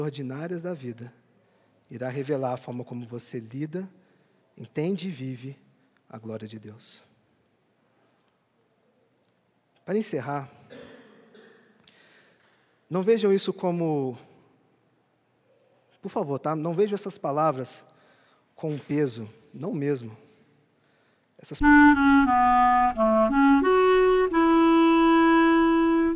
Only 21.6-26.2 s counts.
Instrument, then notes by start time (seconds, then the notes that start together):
clarinet
21.61 D4
21.94 C#4
22.25 B3
22.95 A3
23.29 C#4
23.61 F#4
24.31 E4